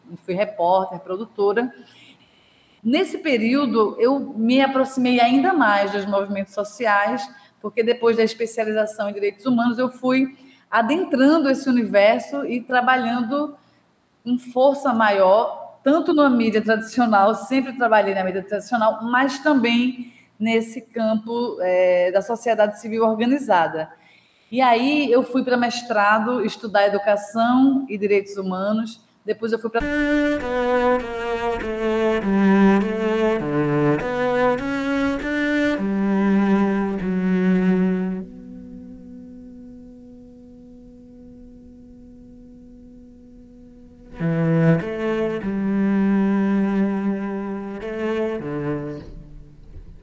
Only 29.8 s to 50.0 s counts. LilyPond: \new Staff \with { instrumentName = "cello" } { \time 4/4 \tempo 4 = 100 d'4 b4 ais4 a4 | g4 a4 d4 b4 | cis'4 d'4 g2 | fis2 b2~ |
b1~ | b1 | e4 a4 g2~ | g2 a4 d4 | }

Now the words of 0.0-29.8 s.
fui repórter, produtora. Nesse período, eu me aproximei ainda mais dos movimentos sociais, porque depois da especialização em direitos humanos, eu fui adentrando esse universo e trabalhando com força maior, tanto na mídia tradicional, sempre trabalhei na mídia tradicional, mas também nesse campo é, da sociedade civil organizada. E aí eu fui para mestrado estudar educação e direitos humanos, depois eu fui para